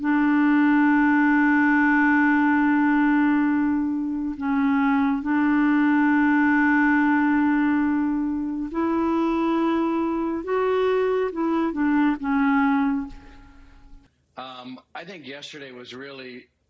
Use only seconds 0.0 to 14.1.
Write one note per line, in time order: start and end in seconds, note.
0.00 4.35 D4
4.37 5.22 C#4
5.22 8.70 D4
8.71 10.43 E4
10.43 11.30 F#4
11.32 11.72 E4
11.72 12.16 D4
12.20 13.07 C#4